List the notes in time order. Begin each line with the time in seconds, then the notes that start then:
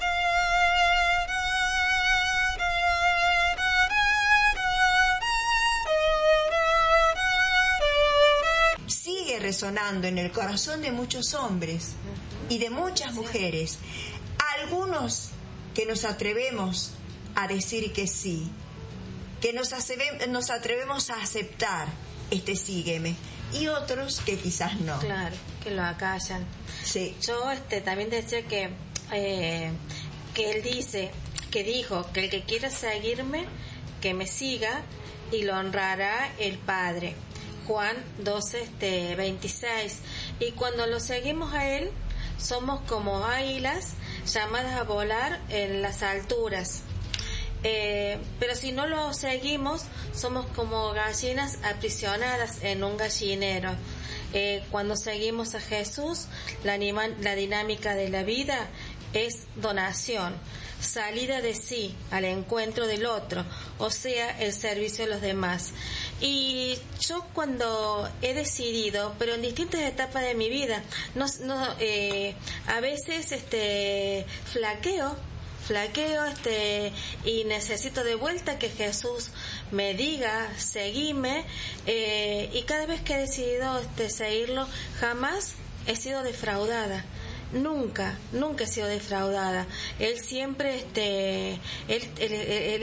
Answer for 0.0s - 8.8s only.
0.00 F5
1.27 F#5
2.58 F5
3.57 F#5
3.89 G#5
4.55 F#5
5.20 A#5
5.85 D#5
6.50 E5
7.15 F#5
7.80 D5
8.42 E5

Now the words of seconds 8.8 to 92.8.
sigue resonando en el corazón de muchos hombres y de muchas mujeres. Algunos que nos atrevemos a decir que sí, que nos, nos atrevemos a aceptar este sígueme y otros que quizás no. Claro, que lo acallan. Sí. Yo este, también decía que, eh, que él dice, que dijo que el que quiera seguirme, que me siga y lo honrará el Padre. Juan 12, este, 26. Y cuando lo seguimos a él, somos como águilas llamadas a volar en las alturas. Eh, pero si no lo seguimos, somos como gallinas aprisionadas en un gallinero. Eh, cuando seguimos a Jesús, la, la dinámica de la vida es donación, salida de sí al encuentro del otro, o sea, el servicio a los demás. Y yo cuando he decidido, pero en distintas etapas de mi vida, no eh, a veces este flaqueo flaqueo este y necesito de vuelta que Jesús me diga seguime eh, y cada vez que he decidido este seguirlo jamás he sido defraudada nunca, nunca he sido defraudada. Él siempre, este, él, él,